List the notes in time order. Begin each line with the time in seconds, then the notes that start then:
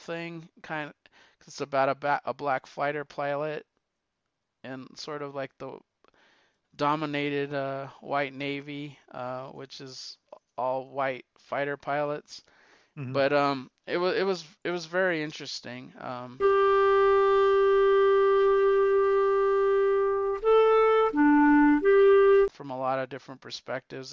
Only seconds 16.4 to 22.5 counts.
16.40 G4
20.41 A4
21.12 D4
21.81 G4